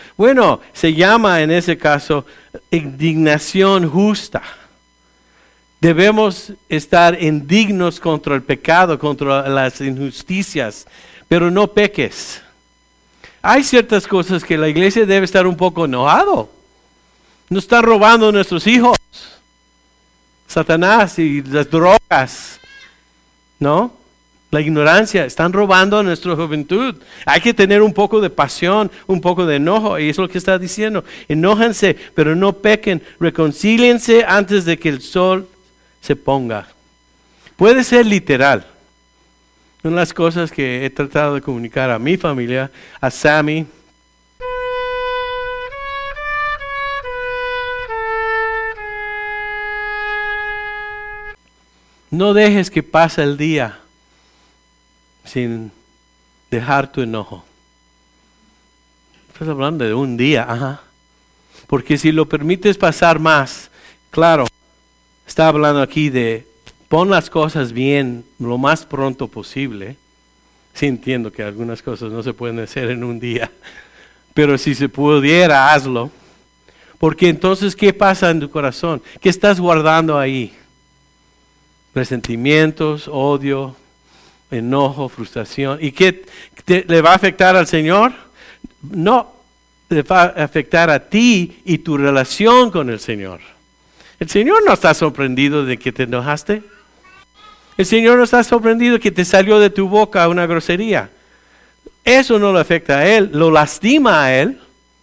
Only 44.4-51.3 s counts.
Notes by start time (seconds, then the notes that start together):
44.40 B4
45.70 C#5
46.14 D5
46.59 C#5
47.03 B4
47.88 A4
48.76 G#4